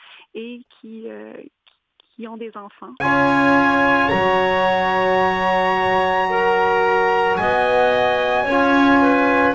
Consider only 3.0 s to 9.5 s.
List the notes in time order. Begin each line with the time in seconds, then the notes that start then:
3.00 C#4 F4 C#5 G#5
4.08 F#3 F#4 A#5
6.30 A#4
7.36 B3 D#5 G#5
8.43 C#4 C#5
8.50 F4
9.01 B4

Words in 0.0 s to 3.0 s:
et qui qui ont des enfants.